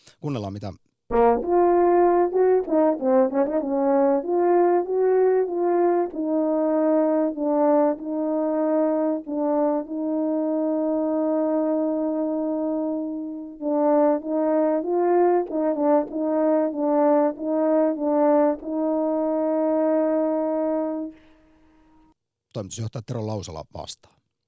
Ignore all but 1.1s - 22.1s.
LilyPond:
\new Staff \with { instrumentName = "horn" } { \time 4/4 \tempo 4 = 96 ais8 f'4. fis'8 dis'8 c'8 cis'16 dis'16 | cis'4 f'4 fis'4 f'4 | dis'2 d'4 dis'4~ | dis'4 d'4 dis'2~ |
dis'1 | d'4 dis'4 f'4 dis'8 d'8 | dis'4 d'4 dis'4 d'4 | dis'1 | }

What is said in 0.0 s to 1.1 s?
Kuunnellaan, mitä